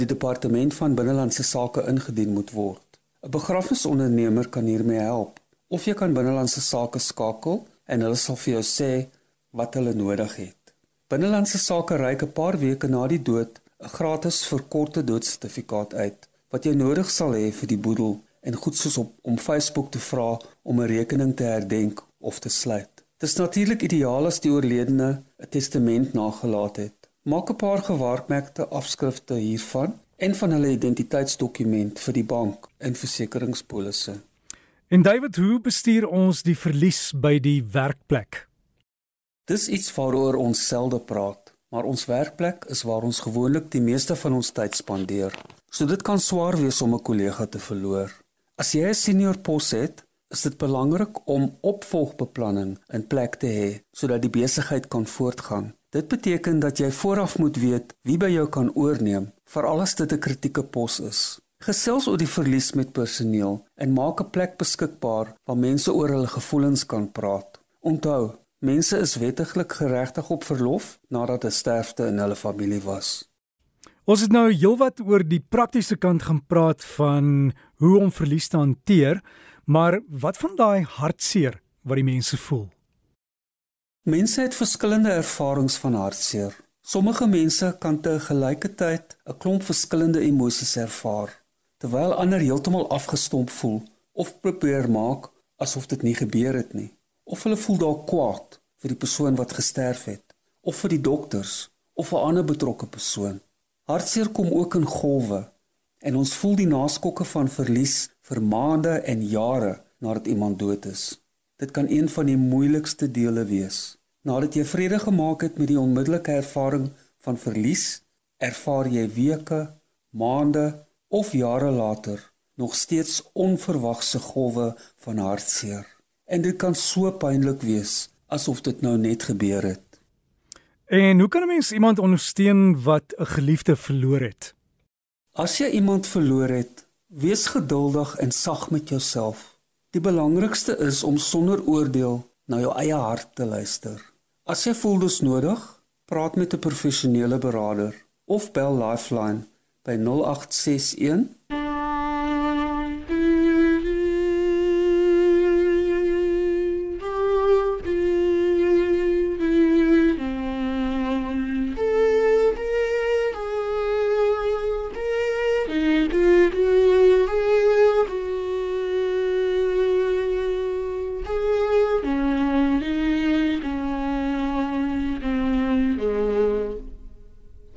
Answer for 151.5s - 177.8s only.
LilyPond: \new Staff \with { instrumentName = "viola" } { \time 4/4 \tempo 4 = 76 d'2 e'4 f'4~ | f'2. g'4 | f'2 e'4 c'4~ | c'4 a'4 ais'4 gis'4~ |
gis'4 ais'4 dis'8 f'8 fis'4 | gis'4 fis'2.~ | fis'4 gis'4 cis'4 dis'4 | cis'2 c'4 gis4 | }